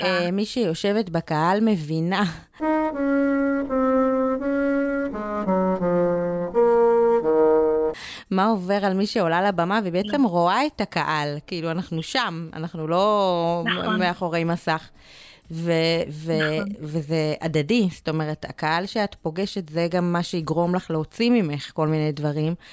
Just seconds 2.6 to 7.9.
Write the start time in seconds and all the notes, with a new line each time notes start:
2.60 D#4
2.92 C#4
3.68 C4
4.38 C#4
5.12 G#3
5.45 F#3
5.79 F3
6.53 A#3
7.21 D#3